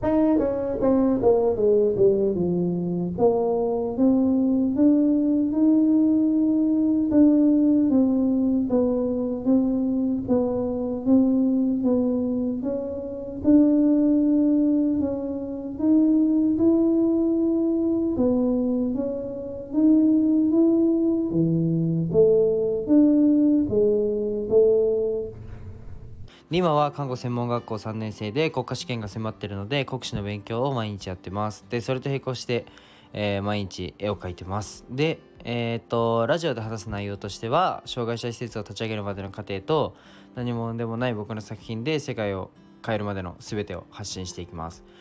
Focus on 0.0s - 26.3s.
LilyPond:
\new Staff \with { instrumentName = "tuba" } { \time 4/4 \tempo 4 = 76 dis'8 cis'8 c'8 ais8 gis8 g8 f4 | ais4 c'4 d'4 dis'4~ | dis'4 d'4 c'4 b4 | c'4 b4 c'4 b4 |
cis'4 d'2 cis'4 | dis'4 e'2 b4 | cis'4 dis'4 e'4 e4 | a4 d'4 gis4 a4 | }